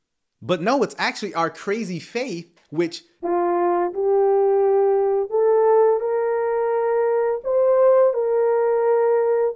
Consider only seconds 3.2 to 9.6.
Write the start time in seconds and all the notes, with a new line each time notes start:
3.22 F4
3.93 G4
5.30 A4
6.00 A#4
7.44 C5
8.13 A#4